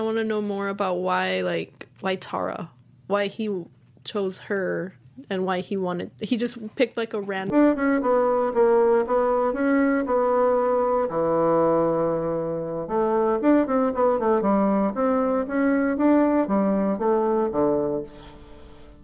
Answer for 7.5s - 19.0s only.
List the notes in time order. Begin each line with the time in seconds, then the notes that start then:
7.50 D4
7.75 C#4
8.01 B3
8.53 A#3
9.06 B3
9.53 C#4
10.06 B3
11.09 E3
12.87 A3
13.41 D4
13.66 C4
13.94 B3
14.19 A3
14.41 G3
14.94 C4
15.47 C#4
15.96 D4
16.47 G3
16.98 A3
17.51 D3